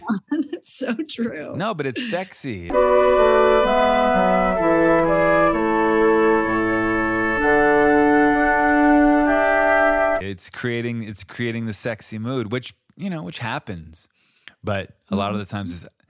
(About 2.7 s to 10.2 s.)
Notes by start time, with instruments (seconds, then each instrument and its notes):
2.70 bassoon B3, clarinet F#4, oboe B4, flute D5
3.17 bassoon A3
3.60 bassoon G#3, clarinet B3, flute E5
4.13 bassoon F#3
4.55 bassoon E3, clarinet E4, oboe A4
5.03 oboe G#4, flute D5
5.52 bassoon A3, oboe A4, flute C#5
6.44 bassoon A2
7.36 bassoon D3, clarinet D4, flute F#5
8.32 bassoon D4
9.24 oboe G4, flute E5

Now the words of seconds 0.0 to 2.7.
that's so true No, but it's sexy.